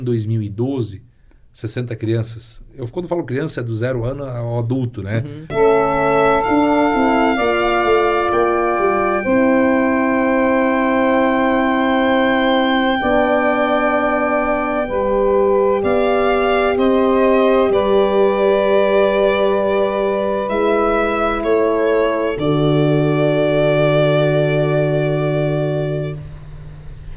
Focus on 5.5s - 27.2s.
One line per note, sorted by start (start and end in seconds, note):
5.50 6.45 A3
5.50 6.45 C#4
5.50 7.35 A4
5.50 6.43 E5
6.43 6.90 D4
6.43 6.94 D4
6.43 8.31 F5
6.90 7.38 C4
6.90 7.37 E4
7.35 7.84 A#3
7.35 9.26 F4
7.35 9.23 D5
7.84 8.31 A3
8.31 8.78 A#3
8.31 15.81 G5
8.78 9.25 G3
9.23 13.00 C4
9.23 12.99 E4
9.23 12.98 C5
12.99 14.89 B3
12.99 14.87 D4
12.99 14.87 D5
14.87 15.82 G3
14.87 20.49 G4
14.87 15.81 B4
15.81 16.76 B3
15.81 16.75 D5
15.81 16.77 F5
16.76 17.69 C4
16.76 17.70 C5
16.76 17.72 D#5
17.69 20.49 G3
17.69 21.45 B4
17.69 20.48 D5
20.48 21.42 G#3
20.48 22.36 E4
20.48 21.42 E5
21.42 22.36 A3
21.42 26.13 A4
21.42 22.37 C#5
22.37 26.12 D3
22.37 26.17 F#4
22.37 26.14 D5